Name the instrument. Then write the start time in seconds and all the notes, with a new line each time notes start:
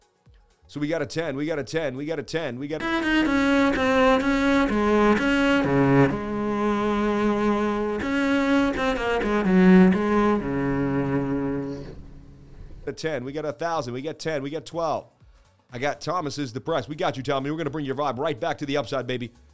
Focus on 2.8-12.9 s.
cello
2.80 E4
3.02 D#4
3.25 C#4
3.76 C4
4.20 C#4
4.69 G#3
5.18 C#4
5.64 C#3
6.09 G#3
8.01 C#4
8.77 C4
8.96 A#3
9.23 G#3
9.45 F#3
9.93 G#3
10.40 C#3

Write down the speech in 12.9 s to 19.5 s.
a 10, we got a 1,000, we got 10, we got 12. I got Thomas's depressed. We got you, Tommy. We're going to bring your vibe right back to the upside, baby.